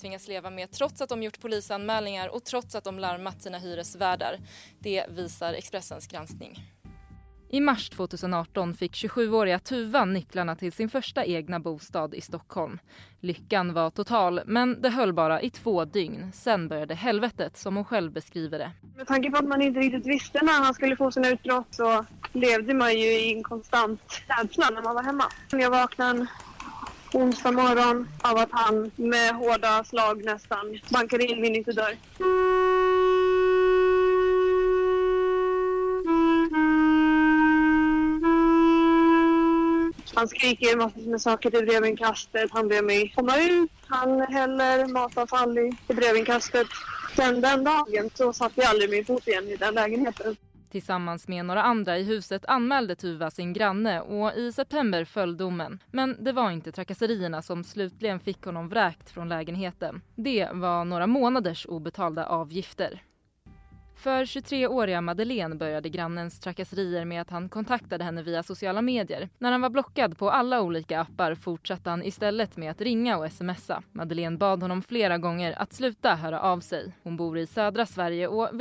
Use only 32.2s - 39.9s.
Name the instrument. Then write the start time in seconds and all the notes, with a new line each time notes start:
clarinet
32.20 F#4
36.04 E4
36.50 D#4
38.20 E4